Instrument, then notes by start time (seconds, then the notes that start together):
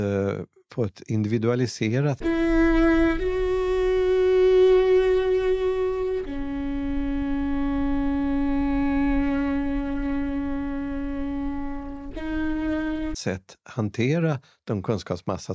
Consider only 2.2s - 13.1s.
viola
2.23 E4
3.19 F#4
6.25 C#4
12.16 D#4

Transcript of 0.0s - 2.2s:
eh, på ett individualiserat